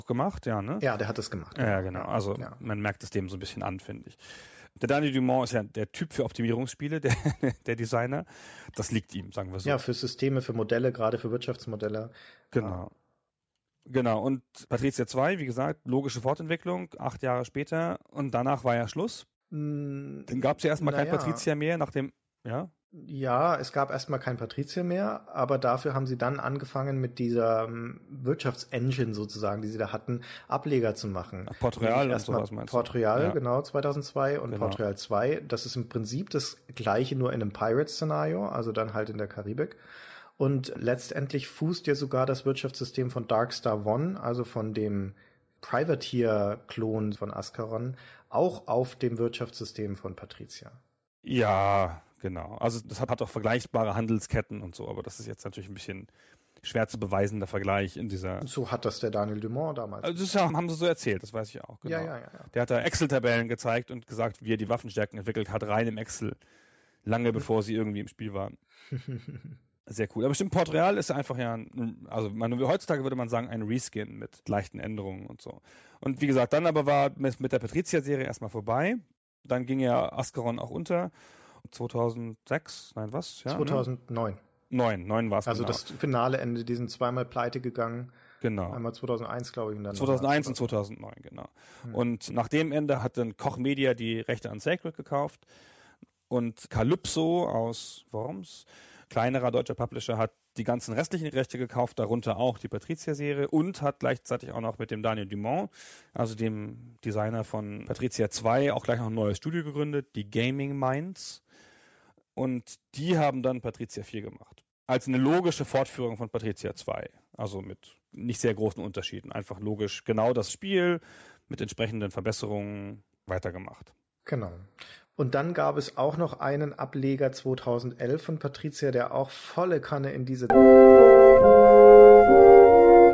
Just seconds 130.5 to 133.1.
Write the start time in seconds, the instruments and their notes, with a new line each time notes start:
130.50 tuba C4, horn G4 C5, flute E5
130.96 tuba A#3
131.40 tuba G#3, horn G#4, flute F5
132.26 tuba C#4, horn G4 A#4
132.70 horn F4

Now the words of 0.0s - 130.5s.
gemacht? Ja, ne? Ja, der hat das gemacht. Ja, genau. Also ja. man merkt es dem so ein bisschen an, finde ich. Der Daniel Dumont ist ja der Typ für Optimierungsspiele, der, der Designer. Das liegt ihm, sagen wir so. Ja, für Systeme, für Modelle, gerade für Wirtschaftsmodelle. Genau. Genau, und Patricia 2, wie gesagt, logische Fortentwicklung, acht Jahre später und danach war ja Schluss. Hm, Dann gab es ja erstmal kein Patrizier mehr, nach dem, ja? Ja, es gab erstmal kein Patrizier mehr, aber dafür haben sie dann angefangen mit dieser um, Wirtschaftsengine sozusagen, die sie da hatten, Ableger zu machen. Ach, Port Royal und sowas meinst? Port Royal, ja. genau, 2002 und genau. Port Royal 2. Das ist im Prinzip das gleiche, nur in einem Pirate-Szenario, also dann halt in der Karibik. Und letztendlich fußt ja sogar das Wirtschaftssystem von Darkstar One, also von dem Privateer-Klon von Ascaron auch auf dem Wirtschaftssystem von Patricia. Ja, genau. Also das hat, hat auch vergleichbare Handelsketten und so, aber das ist jetzt natürlich ein bisschen schwer zu beweisen, der Vergleich in dieser. So hat das der Daniel Dumont damals. Also das haben sie so erzählt, das weiß ich auch. Genau. Ja, ja, ja, ja. Der hat da Excel-Tabellen gezeigt und gesagt, wie er die Waffenstärken entwickelt hat, rein im Excel. Lange bevor sie irgendwie im Spiel waren. Sehr cool. Aber stimmt, Port Real ist einfach ja, also man, heutzutage würde man sagen, ein Reskin mit leichten Änderungen und so. Und wie gesagt, dann aber war mit, mit der Patricia-Serie erstmal vorbei. Dann ging ja Ascaron auch unter. 2006, nein, was? Ja, 2009. Ne? Neun, neun war es. Also genau. das Finale Ende, die sind zweimal pleite gegangen. Genau. Einmal 2001, glaube ich. Und dann 2001 und 2009, genau. Hm. Und nach dem Ende hat dann Koch Media die Rechte an Sacred gekauft. Und Calypso aus Worms kleinerer deutscher Publisher hat die ganzen restlichen Rechte gekauft, darunter auch die Patricia-Serie und hat gleichzeitig auch noch mit dem Daniel Dumont, also dem Designer von Patricia 2, auch gleich noch ein neues Studio gegründet, die Gaming Minds. Und die haben dann Patricia 4 gemacht. Als eine logische Fortführung von Patricia 2. Also mit nicht sehr großen Unterschieden. Einfach logisch genau das Spiel mit entsprechenden Verbesserungen weitergemacht. Genau. Und dann gab es auch noch einen Ableger 2011 von Patricia, der auch volle Kanne in diese